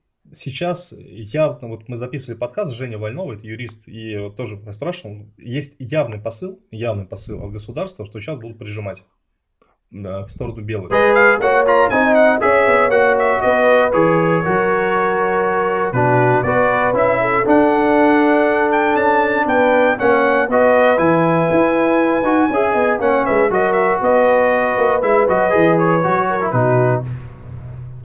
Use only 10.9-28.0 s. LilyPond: <<
  \new Staff \with { instrumentName = "trumpet" } { \time 4/4 \tempo 4 = 119 dis''8 f''8 fis''8 ais''8 gis''8 fis''8 e''4 | fis''8 e''8 dis''4 cis''2~ | cis''2 b'4 d''4 | e''4 fis''2~ fis''8 g''8 |
a''4 g''4 fis''4 dis''4 | gis''1 | fis''8 e''8 dis''8 e''8 dis''2 | e''8 dis''4 cis''4. b'4 | }
  \new Staff \with { instrumentName = "horn" } { \time 4/4 b'4 cis''4 dis''4 cis''4~ | cis''4 b'2 ais'4~ | ais'2 fis'4 b'4~ | b'8 a'2.~ a'8~ |
a'4 b'4 cis''4 b'4~ | b'2. e''8 dis''8 | cis''8 b'8 ais'4 b'2~ | b'2~ b'8 ais'8 fis'4 | }
  \new Staff \with { instrumentName = "trombone" } { \time 4/4 gis'4 fis'8 f'8 dis'4 gis'4 | fis'2 gis'4 fis'4~ | fis'2 d'4 fis'4 | e'4 d'2.~ |
d'2 cis'4 fis'4 | e'2~ e'8 fis'8 gis'4 | cis'4 fis'2. | e'8 fis'8 gis'4 fis'8. e'16 dis'4 | }
  \new Staff \with { instrumentName = "tuba" } { \time 4/4 gis4 ais4 c'4 cis'8 b8 | ais4 b4 e4 fis4~ | fis2 b,4 b4 | cis'4 d'2. |
cis'4 b4 ais4 b4 | e4 e'4. dis'8 cis'8 b8 | ais8 gis8 fis4 b4. ais8 | gis8 fis8 e4 fis4 b,4 | }
>>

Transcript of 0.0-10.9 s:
сейчас явно, вот мы записывали подкаст, Женя Вольнова, это юрист, и вот тоже я спрашивал, есть явный посыл, явный посыл от государства, что сейчас будут прижимать в сторону белой.